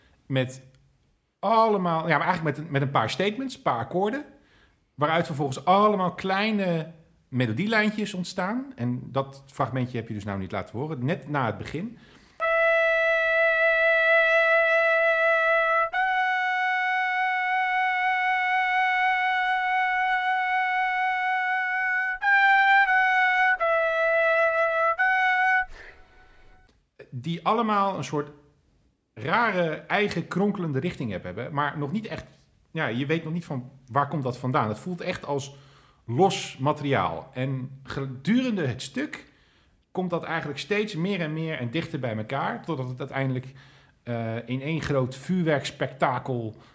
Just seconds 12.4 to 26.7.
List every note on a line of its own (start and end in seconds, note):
12.40 15.89 E5
15.92 22.20 F#5
22.21 22.86 G5
22.86 23.56 F#5
23.59 24.97 E5
24.97 25.67 F#5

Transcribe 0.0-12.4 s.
met allemaal, ja, maar eigenlijk met, een- met een paar statements, een paar akkoorden, waaruit vervolgens allemaal kleine melodielijntjes ontstaan. En dat fragmentje heb je dus nou niet laten horen, net na het begin.